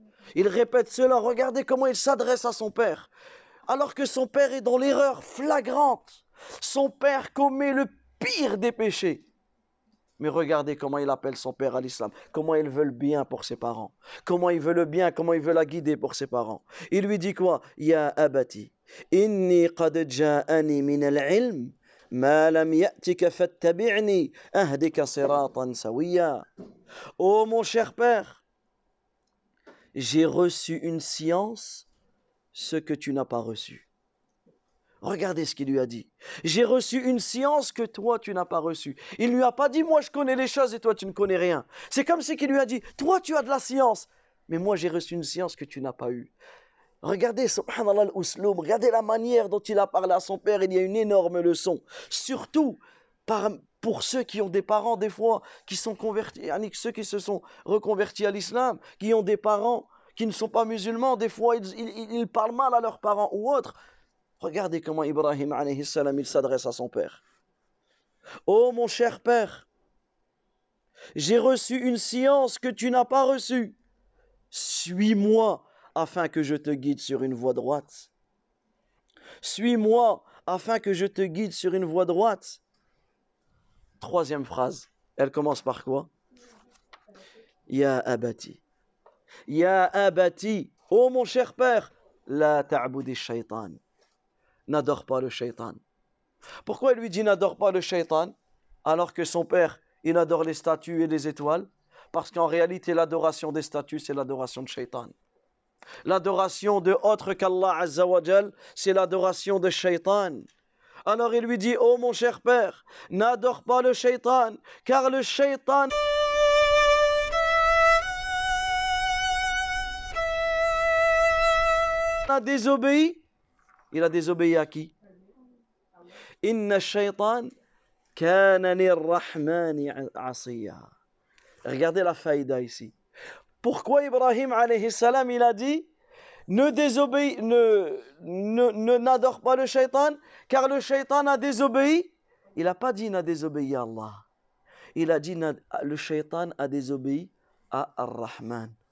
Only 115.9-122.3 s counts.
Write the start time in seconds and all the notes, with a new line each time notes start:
115.90 D5
117.31 E5
118.01 F#5
120.15 E5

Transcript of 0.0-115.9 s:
Il répète cela, regardez comment il s'adresse à son père. Alors que son père est dans l'erreur flagrante. Son père commet le pire des péchés. Mais regardez comment il appelle son père à l'islam, comment il veut le bien pour ses parents, comment il veut le bien, comment il veut la guider pour ses parents. Il lui dit quoi? Ya abati, inni qad ja'ani min al-ilm ma lam ya'tika fattabi'ni ahdika siratan sawiya. Oh mon cher père, j'ai reçu une science, ce que tu n'as pas reçu. Regardez ce qu'il lui a dit. J'ai reçu une science que toi tu n'as pas reçue. Il lui a pas dit moi je connais les choses et toi tu ne connais rien. C'est comme si qu'il lui a dit toi tu as de la science, mais moi j'ai reçu une science que tu n'as pas eue. Regardez, subhanallah al regardez la manière dont il a parlé à son père, il y a une énorme leçon. Surtout pour ceux qui ont des parents, des fois, qui sont convertis, ceux qui se sont reconvertis à l'islam, qui ont des parents qui ne sont pas musulmans, des fois ils parlent mal à leurs parents ou autres. Regardez comment Ibrahim s'adresse à son père. Oh mon cher père, j'ai reçu une science que tu n'as pas reçue. Suis-moi afin que je te guide sur une voie droite. Suis-moi afin que je te guide sur une voie droite. Troisième phrase, elle commence par quoi Ya abati. Ya abati. Oh mon cher père, la ta'boudi shaitan. N'adore pas le shaitan. Pourquoi il lui dit n'adore pas le shaitan alors que son père, il adore les statues et les étoiles? Parce qu'en réalité, l'adoration des statues, c'est l'adoration de shaitan. L'adoration de autre qu'Allah Azzawajal, c'est l'adoration de shaitan. Alors il lui dit, oh mon cher père, n'adore pas le shaitan, car le shaitan